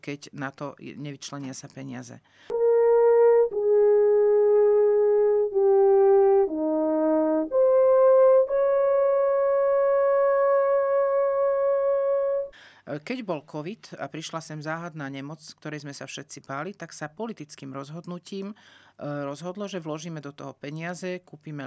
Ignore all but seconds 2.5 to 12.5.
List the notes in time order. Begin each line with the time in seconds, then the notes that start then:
2.50 A#4
3.51 G#4
5.51 G4
6.47 D#4
7.50 C5
8.47 C#5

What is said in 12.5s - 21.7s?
Keď bol COVID a prišla sem záhadná nemoc, ktorej sme sa všetci báli, tak sa politickým rozhodnutím e, rozhodlo, že vložíme do toho peniaze, kúpime